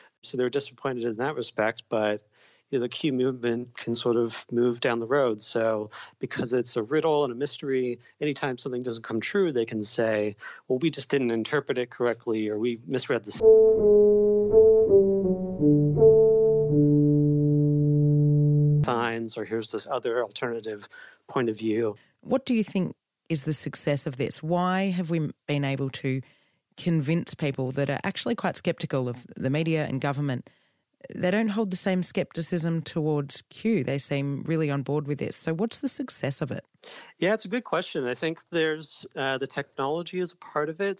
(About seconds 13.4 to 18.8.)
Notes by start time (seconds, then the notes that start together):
13.40 A3
13.77 G#3
14.50 A3
14.88 G3
15.22 F#3
15.59 D3
15.96 A3
16.69 D3